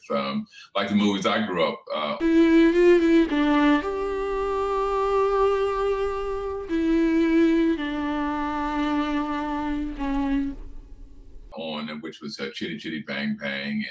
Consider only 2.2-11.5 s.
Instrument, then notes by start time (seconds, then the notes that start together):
viola
2.20 E4
2.73 F4
2.99 E4
3.30 D4
3.82 G4
6.69 E4
7.77 D4
9.98 C#4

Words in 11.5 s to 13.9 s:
on, which was uh, Chitty Chitty Bang Bang